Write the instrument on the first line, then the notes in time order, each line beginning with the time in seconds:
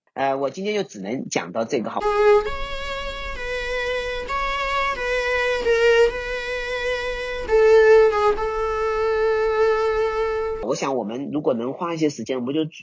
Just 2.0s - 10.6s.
viola
2.00 G#4
2.45 C#5
3.36 B4
4.28 C#5
4.95 B4
5.64 A#4
6.10 B4
7.48 A4
8.11 G#4
8.37 A4